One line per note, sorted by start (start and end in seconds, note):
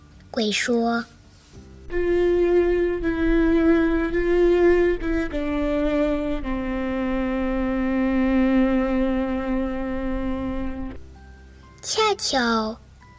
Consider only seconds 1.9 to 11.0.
1.90 3.02 F4
3.02 4.12 E4
4.12 4.97 F4
5.01 5.29 E4
5.31 6.42 D4
6.42 10.95 C4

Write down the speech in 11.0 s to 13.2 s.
：“恰巧